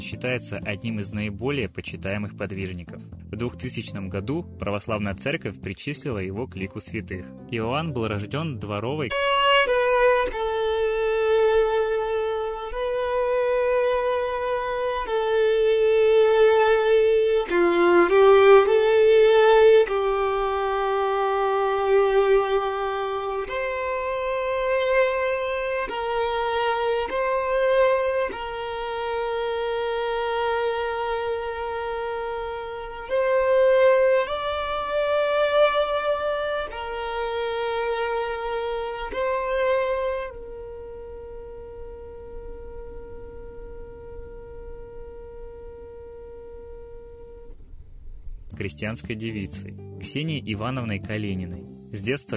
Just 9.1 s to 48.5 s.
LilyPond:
\new Staff \with { instrumentName = "violin" } { \time 4/4 \tempo 4 = 50 cis''8 b'8 a'2 b'4~ | b'4 a'2 f'8 g'8 | a'4 g'2. | c''2 ais'4 c''4 |
ais'1 | c''4 d''2 ais'4~ | ais'4 c''4 ais'2~ | ais'1 | }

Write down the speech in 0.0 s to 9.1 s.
считается одним из наиболее почитаемых подвижников. В 2000 году православная церковь причислила его к лику святых. Иоанн был рожден дворовой